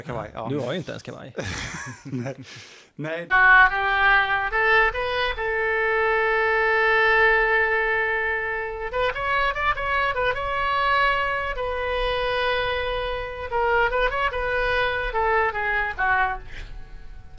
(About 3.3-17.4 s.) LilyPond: \new Staff \with { instrumentName = "oboe" } { \time 4/4 \tempo 4 = 147 fis'4 g'2 a'4 | b'4 a'2.~ | a'1~ | a'4.~ a'16 b'8 cis''4 d''8 cis''16~ |
cis''8. b'8 cis''2~ cis''8.~ | cis''16 b'2.~ b'8.~ | b'4 ais'4 b'8 cis''8 b'4~ | b'4 a'4 gis'4 fis'4 | }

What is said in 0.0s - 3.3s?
och kavaj, ja. Du har ju inte ens kavaj. Nej. Nej,